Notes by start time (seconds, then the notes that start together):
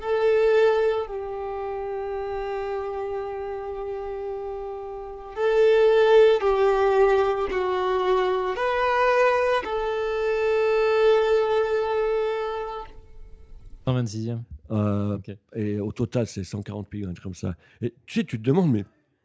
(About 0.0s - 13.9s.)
0.00 A4
1.06 G4
5.35 A4
6.40 G4
7.50 F#4
8.56 B4
9.64 A4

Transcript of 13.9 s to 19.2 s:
126e Euh. Et au total, c'est 140 pays, un truc comme ça. Et tu sais, tu te demandes, mais,